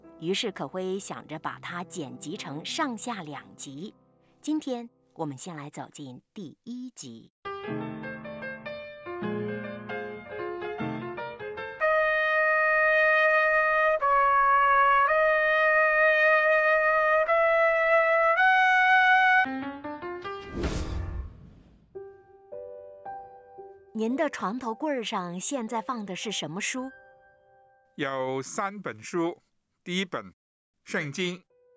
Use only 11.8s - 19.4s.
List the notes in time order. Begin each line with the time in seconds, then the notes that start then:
11.80 D#5
14.00 C#5
15.07 D#5
17.27 E5
18.36 F#5